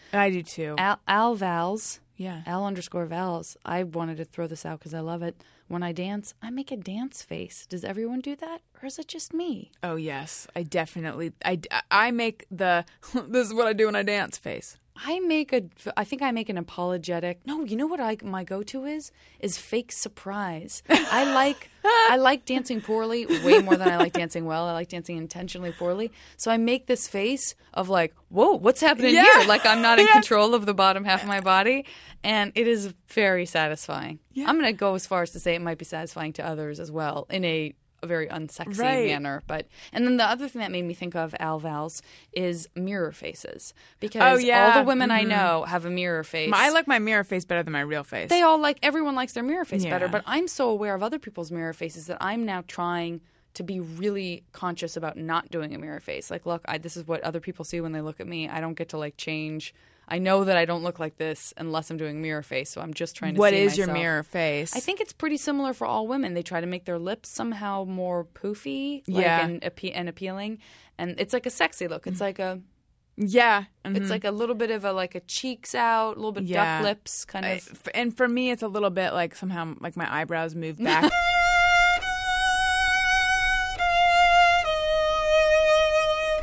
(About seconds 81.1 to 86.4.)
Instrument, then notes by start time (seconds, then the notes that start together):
violin
81.10 F5
82.01 F#5
83.78 F5
84.64 D#5